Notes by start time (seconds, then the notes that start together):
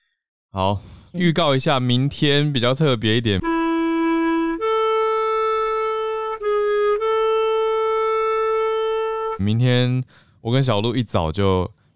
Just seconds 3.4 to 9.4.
3.42 E4
4.58 A4
6.40 G#4
6.98 A4